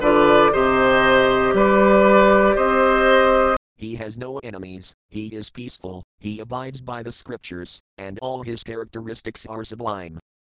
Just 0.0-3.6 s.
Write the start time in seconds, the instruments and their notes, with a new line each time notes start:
0.00 bassoon D3, clarinet F4, oboe B4, flute D5
0.52 bassoon C3, clarinet G4, oboe C5, flute D#5
1.53 bassoon G3, oboe B4, flute D5
2.55 bassoon C4, oboe C5, flute D#5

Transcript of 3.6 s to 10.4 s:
He has no enemies, he is peaceful, he abides by the scriptures, and all his characteristics are sublime.